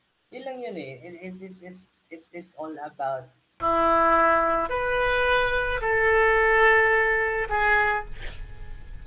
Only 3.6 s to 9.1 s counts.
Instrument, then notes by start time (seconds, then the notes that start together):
oboe
3.60 E4
4.69 B4
5.81 A4
7.49 G#4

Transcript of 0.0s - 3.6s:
Yun lang yun eh. It, it, it's, it's, it's, it's all about